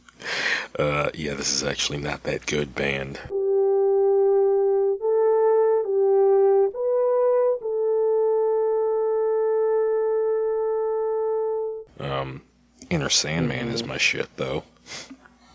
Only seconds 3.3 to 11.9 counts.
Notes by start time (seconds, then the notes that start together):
3.30 G4
4.99 A4
5.84 G4
6.73 B4
7.61 A4